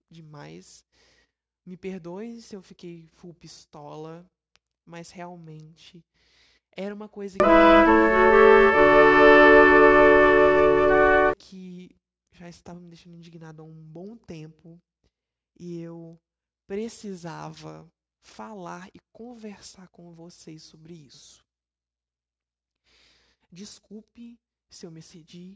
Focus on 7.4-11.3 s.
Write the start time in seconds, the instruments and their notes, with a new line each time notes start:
7.40 bassoon G#3, clarinet E4, oboe B4, flute E5
7.85 bassoon A3, oboe A4, flute C#5
8.10 clarinet F#4
8.29 clarinet G4
8.72 bassoon D3, clarinet F#4, flute D5
10.88 oboe F#4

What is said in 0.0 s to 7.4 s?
demais. Me perdoem se eu fiquei full pistola, mas realmente era uma coisa